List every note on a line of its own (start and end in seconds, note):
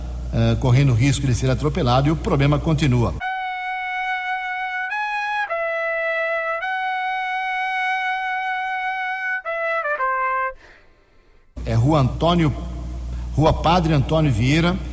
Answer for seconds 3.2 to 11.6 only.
3.20 4.90 F#5
4.90 5.46 G#5
5.48 6.60 E5
6.60 9.43 F#5
9.44 9.83 E5
9.83 9.97 D5
9.98 10.55 C5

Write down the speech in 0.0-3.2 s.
uh, correndo risco de ser atropelado, e o problema continua.